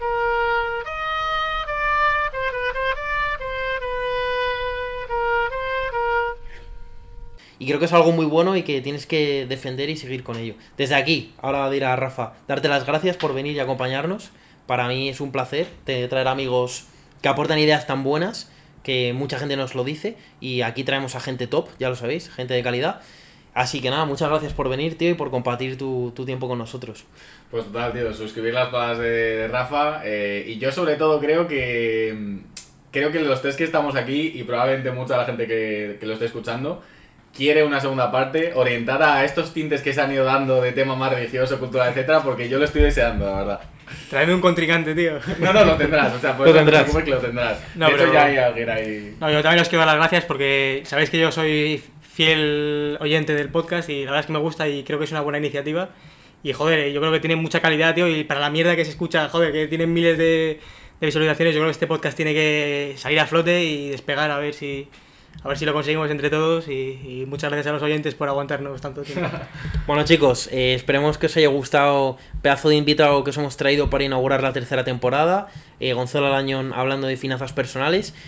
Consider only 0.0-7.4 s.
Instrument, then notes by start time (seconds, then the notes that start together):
oboe
0.00 A#4
0.84 D#5
1.67 D5
2.33 C5
2.52 B4
2.74 C5
2.95 D5
3.39 C5
3.80 B4
5.09 A#4
5.50 C5
5.92 A#4